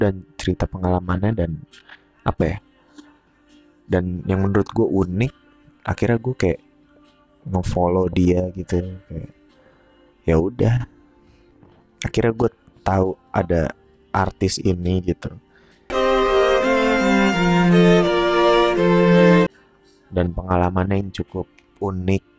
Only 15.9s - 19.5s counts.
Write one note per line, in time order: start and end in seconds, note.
15.90 16.26 C4
15.90 16.60 G4
15.90 17.32 C5
15.90 16.63 D#5
16.26 16.61 A#3
16.60 17.00 A3
16.60 17.31 C4
16.60 17.70 F5
17.00 17.33 G3
17.32 18.04 F3
17.32 19.13 F4
17.32 17.67 A#4
17.71 18.04 A4
17.71 18.02 D#5
18.02 18.76 A#3
18.02 18.76 A#4
18.02 18.74 D5
18.76 19.47 F3
18.76 19.47 A4
18.76 19.47 C5
19.13 19.47 D#4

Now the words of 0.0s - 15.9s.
dan cerita pengalamannya dan apa ya dan yang menurut gue unik akhirnya gue kayak ngefollow dia gitu kayak ya udah. Akhirnya gue tahu ada artis ini gitu